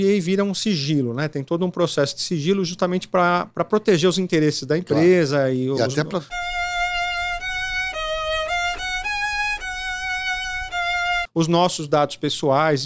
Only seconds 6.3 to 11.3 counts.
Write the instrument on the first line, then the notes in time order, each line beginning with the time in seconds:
violin
6.30 F5
7.40 F#5
7.93 D#5
8.48 F5
8.78 F#5
9.03 G#5
9.60 F#5
10.71 F5